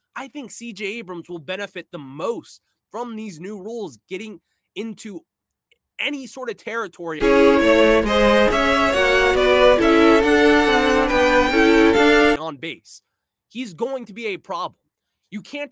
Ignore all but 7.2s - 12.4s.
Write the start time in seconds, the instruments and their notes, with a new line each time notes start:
7.20 cello C#4, viola E4, violin G#4 C#5
7.59 cello A3, violin C#5
8.03 cello G#3, viola G#4, violin C5 D#5
8.50 cello C#4, violin C#5 E5
8.93 cello A#3, viola F#4, violin F#5
9.34 cello B3, violin B4 D5
9.76 cello C#4, viola E4, violin A4 E5
10.23 cello D4, viola D4, violin F#5
10.66 cello C4
11.06 cello B3, violin B4 G5
11.50 cello C#4, viola E4, violin A4
11.92 viola D4, cello D4, violin F5